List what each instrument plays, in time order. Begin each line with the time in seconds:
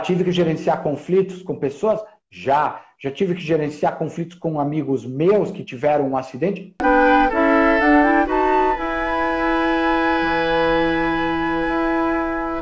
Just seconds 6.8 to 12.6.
6.80 bassoon B3, clarinet D4, oboe B4, flute G5
7.28 bassoon C#4, clarinet E4, oboe A4, flute E5
7.80 bassoon D4, clarinet D4, flute F#5
8.02 clarinet E4, flute G5
8.25 bassoon D#4, clarinet F#4, oboe B4, flute A5
8.76 clarinet E4, bassoon E4, flute G#5
10.21 bassoon E3
11.67 bassoon E4